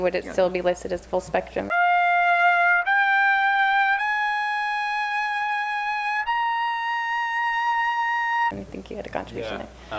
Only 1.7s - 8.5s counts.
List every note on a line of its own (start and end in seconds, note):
1.70 2.83 F5
2.85 3.98 G5
3.98 6.24 G#5
6.25 8.51 A#5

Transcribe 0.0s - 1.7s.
Would it still be listed as full spectrum?